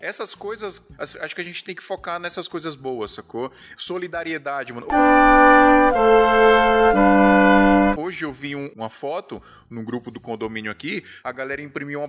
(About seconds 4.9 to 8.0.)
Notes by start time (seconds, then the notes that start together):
4.90 B3 D4 D5 G5
5.90 A3 A4 C5 F5
6.92 G3 D4 B4